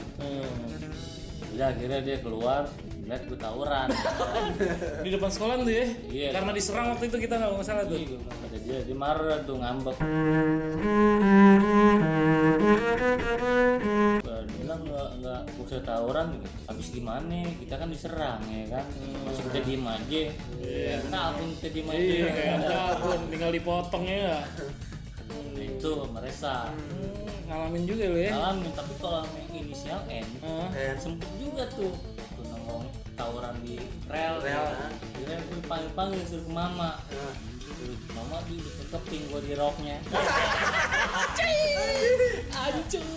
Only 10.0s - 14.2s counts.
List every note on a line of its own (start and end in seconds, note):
10.00 10.77 D#3
10.81 11.21 G#3
11.21 11.61 G3
11.61 12.00 G#3
12.00 12.60 D#3
12.60 12.78 G#3
12.78 12.98 A#3
12.98 13.18 B3
13.21 13.38 A#3
13.38 13.78 B3
13.82 14.21 G#3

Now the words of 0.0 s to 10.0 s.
Gitu. Hmm. Udah akhirnya dia keluar, lihat gue tawuran. Di depan sekolah tuh ya. Iya. Karena diserang waktu itu kita nggak masalah tuh. Iya, kata dia, dia marah tuh ngambek.